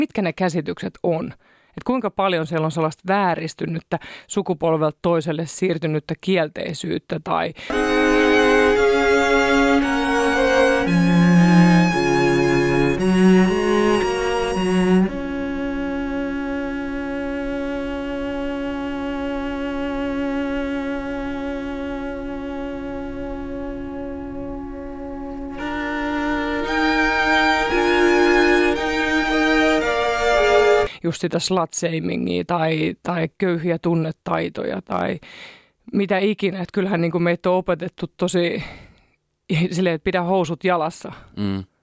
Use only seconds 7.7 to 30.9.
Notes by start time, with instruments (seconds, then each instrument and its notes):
7.70 cello C4, viola D#4, violin G#4 F#5
8.76 cello C#4, viola C#4, violin F5
9.81 cello A#3, violin A#4 F#5
10.35 violin C5
10.86 cello F3, violin C#5 G#5
11.37 viola D#4
11.93 cello C#3, viola F4
12.96 cello F#3, viola F#4, violin A#5
13.48 cello G#3
14.02 cello A#3
14.55 cello F#3
15.06 cello C#4, viola F4, violin G#5
25.58 cello D4, violin A#4
26.63 viola D#4, cello D#4, violin G5
27.69 cello D4, viola F4, violin G#5
28.75 viola D#4, cello D#4, violin G5
29.29 viola A#4, violin D#5
29.80 cello A#3, violin D5 F5
30.34 viola G#4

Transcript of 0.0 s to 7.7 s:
mitkä ne käsitykset on. Että kuinka paljon siellä on sellaista vääristynyttä sukupolvelta toiselle siirtynyttä kielteisyyttä tai